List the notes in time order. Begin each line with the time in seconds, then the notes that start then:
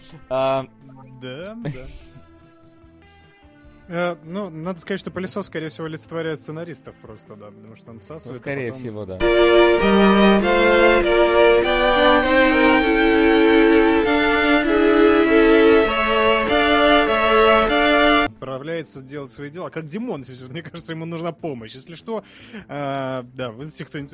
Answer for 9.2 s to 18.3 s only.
9.20 A#3 F4 A#4 D5
9.79 G3 G4 D#5
10.39 A3 F4 C5 F5
11.01 A#3 A#4 D5
11.62 B3 D5 G5
11.95 D4
12.22 C4 D#4 C5
12.51 A#4
12.81 C#4 E4 A4
14.04 D4 F5
14.63 E4 G#4 E5
15.24 C#4 A4
15.85 A3 A4 C#5
16.48 D4 D5 F5
17.06 A3 C#5 E5
17.68 D4 D5 F5